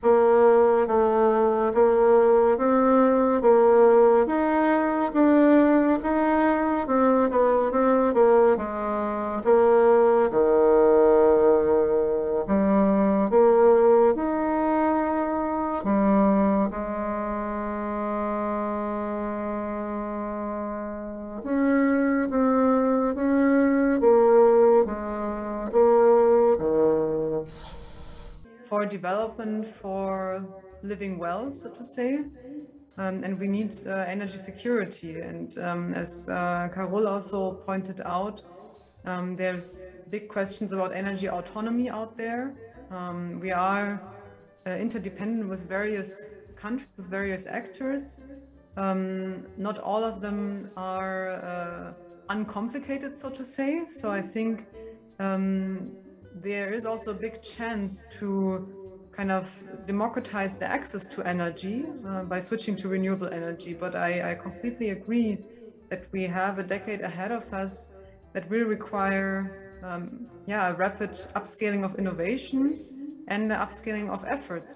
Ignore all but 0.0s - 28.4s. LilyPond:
\new Staff \with { instrumentName = "bassoon" } { \time 4/4 \tempo 4 = 70 ais4 a4 ais4 c'4 | ais4 dis'4 d'4 dis'4 | c'8 b8 c'8 ais8 gis4 ais4 | dis2~ dis8 g4 ais8~ |
ais8 dis'2 g4 gis8~ | gis1~ | gis4 cis'4 c'4 cis'4 | ais4 gis4 ais4 dis4 | }